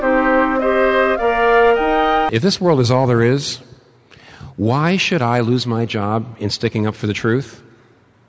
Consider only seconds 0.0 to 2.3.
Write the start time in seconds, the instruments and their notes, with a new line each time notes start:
0.00 bassoon C4, clarinet D#4, oboe G4, flute C5
0.59 clarinet G4, oboe C5, flute D#5
1.16 bassoon A#3, clarinet A#4, oboe D5, flute F5
1.74 bassoon D#4, oboe D#5, flute G5